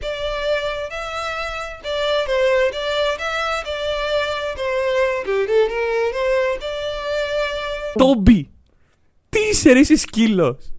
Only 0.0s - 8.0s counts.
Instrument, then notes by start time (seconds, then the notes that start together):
violin
0.01 D5
0.89 E5
1.84 D5
2.26 C5
2.72 D5
3.18 E5
3.64 D5
4.56 C5
5.25 G4
5.47 A4
5.69 A#4
6.12 C5
6.61 D5